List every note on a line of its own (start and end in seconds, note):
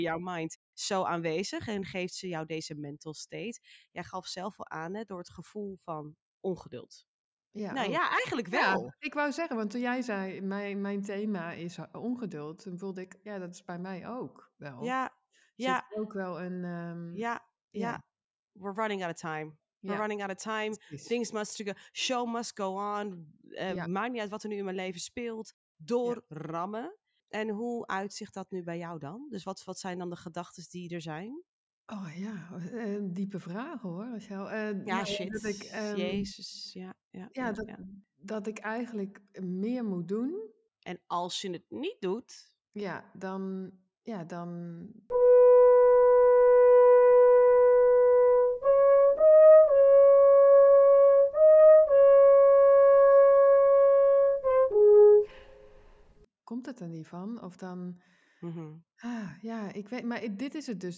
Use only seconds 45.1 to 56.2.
45.10 48.61 B4
48.61 49.15 C#5
49.17 49.68 D#5
49.68 51.30 C#5
51.33 51.87 D#5
51.87 54.43 C#5
54.43 54.70 C5
54.71 55.25 G#4